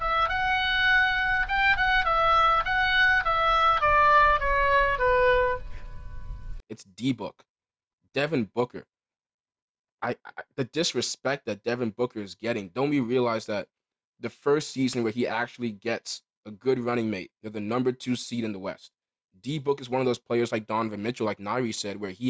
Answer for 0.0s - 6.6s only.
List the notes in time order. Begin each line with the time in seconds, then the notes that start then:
0.00 E5
0.28 F#5
1.48 G5
1.76 F#5
2.05 E5
2.64 F#5
3.24 E5
3.81 D5
4.40 C#5
4.98 B4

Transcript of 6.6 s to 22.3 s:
It's D Book, Devin Booker. I, I the disrespect that Devin Booker is getting. Don't we realize that the first season where he actually gets a good running mate, they're the number two seed in the West. D Book is one of those players like Donovan Mitchell, like Nyrie said, where he